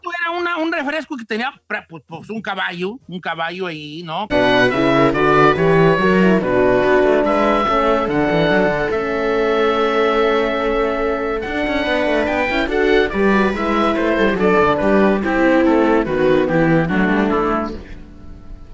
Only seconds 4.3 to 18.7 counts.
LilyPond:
<<
  \new Staff \with { instrumentName = "oboe" } { \time 4/4 \tempo 4 = 143 fis''4 e''4 d''4 cis''4~ | cis''4 b'2 e''4~ | e''4 fis''2 e''4~ | e''1~ |
e''4 fis''2 g''4 | fis''4 d''4 e''4 c''4 | d''4 b'4 g'4 a'4 | b'4 g'4 fis'4 e'4 | }
  \new Staff \with { instrumentName = "viola" } { \time 4/4 b'4. ais'8 b'2 | ais'4 fis'2 b'4 | a'1~ | a'1~ |
a'2 b'2 | a'4 b'2~ b'8 a'16 g'16 | a'4 g'4 e'2 | fis'4 e'4 d'2 | }
  \new Staff \with { instrumentName = "horn" } { \time 4/4 d'4 e'4 fis'4 g'4 | fis'8 e'8 d'2. | cis'4 d'2 cis'4~ | cis'1~ |
cis'4 d'2~ d'8 e'8 | fis'4 g'8 fis'8 e'2 | d'2 c'2 | b2 a2 | }
  \new Staff \with { instrumentName = "cello" } { \time 4/4 b,4 cis4 d4 e4 | fis4 b,4 b8 a8 gis4 | a4 d8 e8 fis8 d8 a4~ | a1~ |
a4 d'8 cis'8 b8 a8 b8 cis'8 | d'4 g4 gis4 a8 g8 | fis8 d8 g4 c'4 a4 | dis4 e4 fis8 g8 a4 | }
>>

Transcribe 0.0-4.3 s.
caballito era una- un refresco que tenía pues, pues, un caballo, un caballo ahí, ¿no?